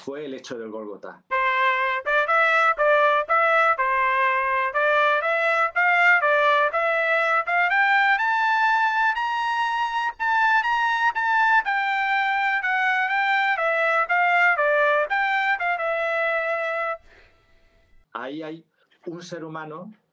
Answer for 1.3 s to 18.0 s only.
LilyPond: \new Staff \with { instrumentName = "trumpet" } { \time 4/4 \tempo 4 = 122 c''4. d''8 e''4 d''4 | e''4 c''2 d''4 | e''4 f''4 d''4 e''4~ | e''8 f''8 g''4 a''2 |
ais''2 a''4 ais''4 | a''4 g''2 fis''4 | g''4 e''4 f''4 d''4 | g''4 f''8 e''2~ e''8 | }